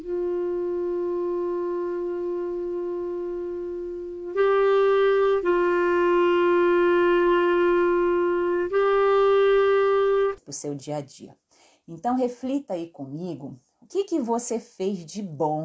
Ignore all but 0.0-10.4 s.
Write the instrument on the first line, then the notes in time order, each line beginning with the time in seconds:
clarinet
0.00 F4
4.34 G4
5.42 F4
8.70 G4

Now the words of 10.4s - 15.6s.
para o seu dia a dia. Então reflita aí comigo o que, que você fez de bom?